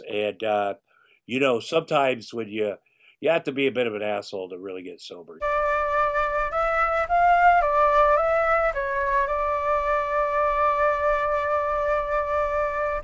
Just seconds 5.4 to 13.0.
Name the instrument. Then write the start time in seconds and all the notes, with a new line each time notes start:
flute
5.41 D5
6.51 E5
7.08 F5
7.61 D5
8.16 E5
8.74 C#5
9.27 D5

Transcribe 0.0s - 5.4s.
And uh, you know, sometimes when you you have to be a bit of an asshole to really get sober.